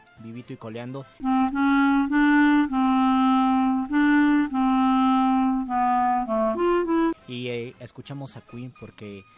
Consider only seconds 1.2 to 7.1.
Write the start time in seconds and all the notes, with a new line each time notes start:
1.20 C4
1.51 C#4
2.08 D4
2.68 C4
3.89 D4
4.50 C4
5.66 B3
6.25 A3
6.55 F4
6.84 E4